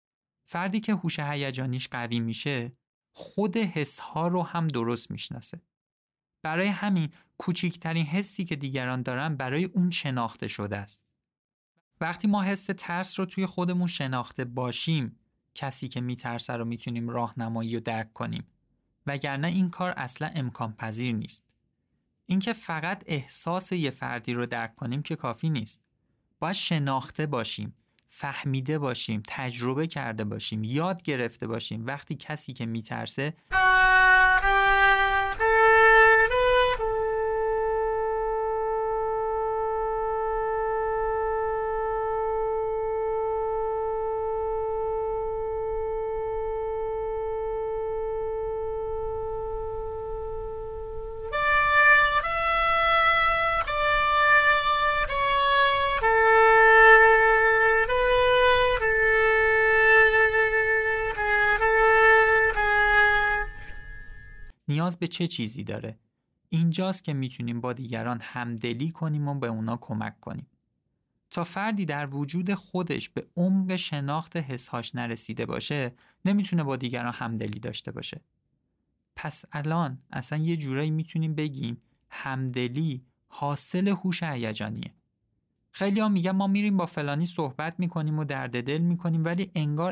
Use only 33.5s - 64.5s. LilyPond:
\new Staff \with { instrumentName = "oboe" } { \time 4/4 \tempo 4 = 64 fis'4 g'4 a'4 b'8 a'8~ | a'1~ | a'1~ | a'1~ |
a'2. d''4 | e''4. d''4. cis''4 | a'2 b'4 a'4~ | a'4. gis'8 a'4 gis'4 | }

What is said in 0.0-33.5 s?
فردی که هوش هیجانیش قوی میشه خود حسها رو هم درست می‌شناسه. برای همین کوچکترین حسی که دیگران دارن برای اون شناخته شده است. وقتی ما حس ترس رو توی خودمون شناخته باشیم کسی که میترسه رو می‌تونیم راهنمایی و درک کنیم وگرنه این کار اصلا امکان پذیر نیست. اینکه فقط احساس یه فردی رو درک کنیم که کافی نیست. باید شناخته باشیم، فهمیده باشیم، تجربه کرده باشیم، یاد گرفته باشیم وقتی کسی که میترسه